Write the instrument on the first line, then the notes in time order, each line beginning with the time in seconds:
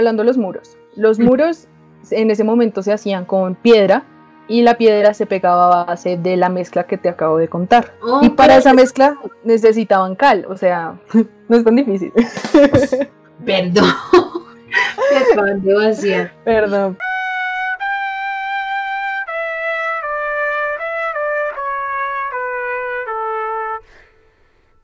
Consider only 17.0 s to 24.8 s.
trumpet
17.00 F#5
17.79 G5
19.26 E5
20.02 D5
20.79 E5
21.13 D5
21.55 C#5
22.31 B4
23.06 A4